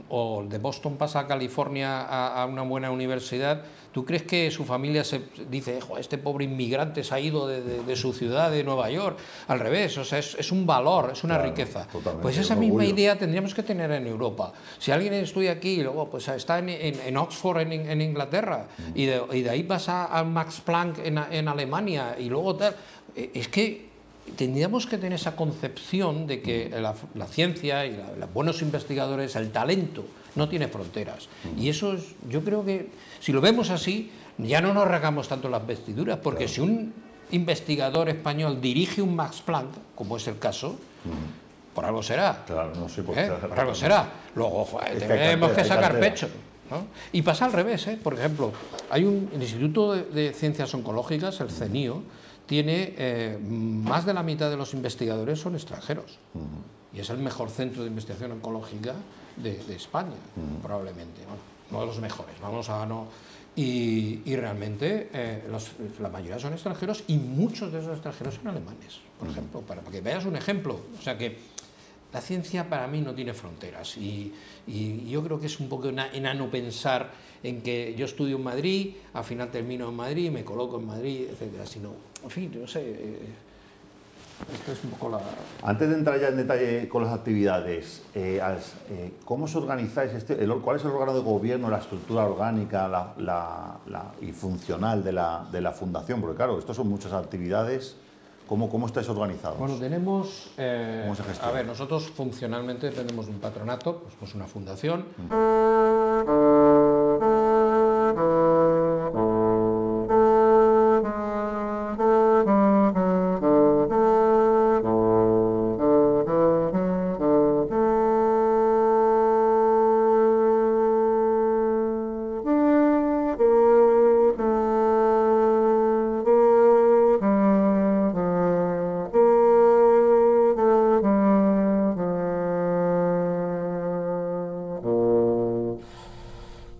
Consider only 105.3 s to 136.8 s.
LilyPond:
\new Staff \with { instrumentName = "bassoon" } { \time 4/4 \tempo 4 = 63 a4 d4 a4 e4 | a,4 a4 gis4 a8 g8 | fis8 d8 a4 a,4 d8 e8 | fis8 d8 a2.~ |
a2 d'4 ais4 | a2 ais4 g4 | f4 ais4. a8 g4 | f2. ais,4 | }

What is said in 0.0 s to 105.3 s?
o de Boston pasa a California a, una buena universidad, ¿tú crees que su familia se dice, este pobre inmigrante se ha ido de, su ciudad, de Nueva York? Al revés, o sea, es, un valor, es una riqueza. Pues esa misma idea tendríamos que tener en Europa. Si alguien estudia aquí y luego pues, está en, Oxford, en, Inglaterra, mm. y, de, ahí pasa a Max Planck en, Alemania y luego tal, eh, es que tendríamos que tener esa concepción de que la, ciencia y los buenos investigadores, el talento, no tiene fronteras. Y eso es, yo creo que si lo vemos así, ya no nos regamos tanto las vestiduras, porque si un investigador español dirige un Max Planck, como es el caso, por algo será. Claro, no sé por, ¿Eh? por algo será. Luego, tenemos que, sacar pecho. Y pasa al revés, ¿eh? por ejemplo, hay un el Instituto de Ciencias Oncológicas, el CENIO, tiene eh, más de la mitad de los investigadores son extranjeros. Y es el mejor centro de investigación oncológica de, España, probablemente. uno de los mejores, vamos a no. Y, realmente eh, la mayoría son extranjeros y muchos de esos extranjeros son alemanes, por ejemplo, para, para que veas un ejemplo. O sea que la ciencia para mí no tiene fronteras y, yo creo que es un poco enano pensar en que yo estudio en Madrid, al final termino en Madrid, me coloco en Madrid, etcétera, sino, en fin, no sé, eh, Esta es un poco la... Antes de entrar ya en detalle con las actividades, eh, eh, ¿cómo os organizáis? Este, el- ¿Cuál es el órgano de gobierno, la estructura orgánica la- la- la- y funcional de de la fundación? Porque claro, estos son muchas actividades. ¿Cómo, cómo estáis organizados? Bueno, tenemos... eh, ¿Cómo se gestiona? a ver, nosotros funcionalmente dependemos de un patronato, pues, pues una fundación.